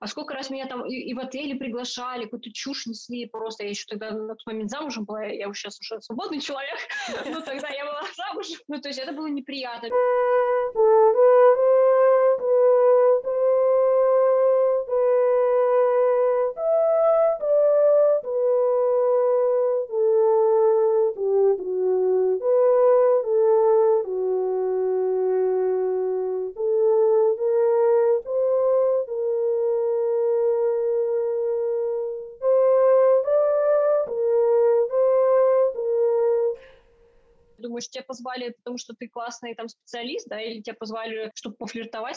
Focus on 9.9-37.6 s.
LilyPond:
\new Staff \with { instrumentName = "horn" } { \time 4/4 \tempo 4 = 72 b'4 a'8 b'8 c''4 b'4 | c''2 b'2 | e''4 d''4 b'2 | a'4. g'8 fis'4 b'4 |
a'4 fis'2. | a'4 ais'4 c''4 ais'4~ | ais'2. c''4 | d''4 ais'4 c''4 ais'4 | }